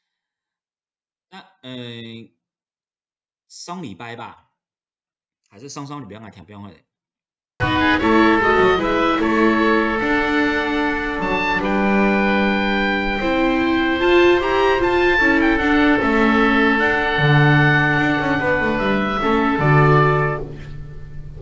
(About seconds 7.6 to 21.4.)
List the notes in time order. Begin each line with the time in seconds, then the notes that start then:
7.60 B3 D#4 F#4 B4
7.79 G#4
7.99 A3 E4 A4 C#5
8.38 G#3 F#4 D#5
8.60 F#3
8.77 G#3 E4 B4 E5
9.19 A3 A4 C#5
9.99 D4 F#5
11.19 F#3 A5
11.58 G3 B4 G5
13.19 C4 E4 C5
14.00 F4 A5
14.39 E4 G4 A#5
14.79 F4 A5
15.17 C#4 E4 A4
15.41 G5
15.58 D4 F#5
15.99 A3 C#4 E5
16.78 D4 F#5
17.18 D3
17.98 D4
18.19 C#4
18.39 B3 B4
18.60 A3
18.78 G3 E5
19.21 A3 C#4 A4
19.58 D3 F#4 D5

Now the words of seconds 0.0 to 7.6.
那呃，上礼拜吧，还是上上礼拜啊，听不用嘞。